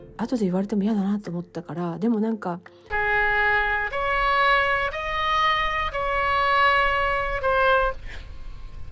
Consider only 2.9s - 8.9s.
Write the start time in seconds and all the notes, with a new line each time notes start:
2.90 G#4
3.91 C#5
4.91 D#5
5.92 C#5
7.41 C5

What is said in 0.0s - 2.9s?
後で言われても嫌だなと思ったからでもなんか